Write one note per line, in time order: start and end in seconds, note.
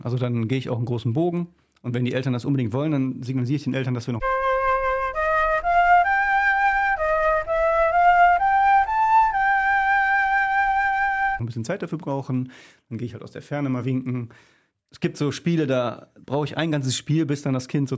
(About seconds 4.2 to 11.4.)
4.21 5.14 C5
5.14 5.60 D#5
5.62 6.04 F5
6.04 6.97 G5
6.97 7.43 D#5
7.46 7.91 E5
7.91 8.38 F5
8.38 8.85 G5
8.86 9.32 A5
9.32 11.39 G5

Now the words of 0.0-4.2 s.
Also dann gehe ich auch einen großen Bogen. Und wenn die Eltern das unbedingt wollen, dann signalisiere ich den Eltern, dass wir noch